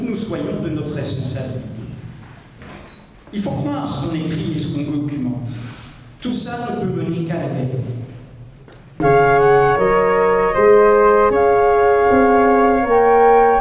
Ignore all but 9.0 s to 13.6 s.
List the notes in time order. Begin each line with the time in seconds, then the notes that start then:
9.00 C#3 G#4 C#5 F5
9.39 F#5
9.77 F#3 A#4 D#5
10.54 G#3 G#4 C5
11.30 C#4 C#5 F5
12.10 C4
12.82 A#3 A#4
12.89 G5